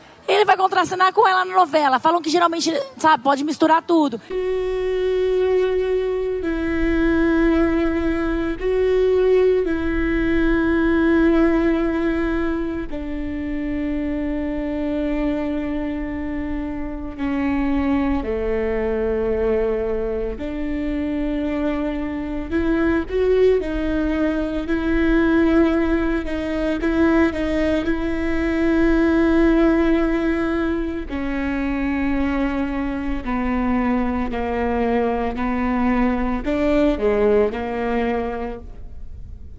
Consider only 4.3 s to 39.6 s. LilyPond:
\new Staff \with { instrumentName = "viola" } { \time 4/4 \tempo 4 = 56 fis'2 e'2 | fis'4 e'2. | d'1 | cis'4 a2 d'4~ |
d'4 e'8 fis'8 dis'4 e'4~ | e'8 dis'8 e'8 dis'8 e'2~ | e'4 cis'2 b4 | ais4 b4 d'8 gis8 ais4 | }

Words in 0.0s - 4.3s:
Ele vai contracenar com ela na novela. Falam que geralmente, sabe, pode misturar tudo.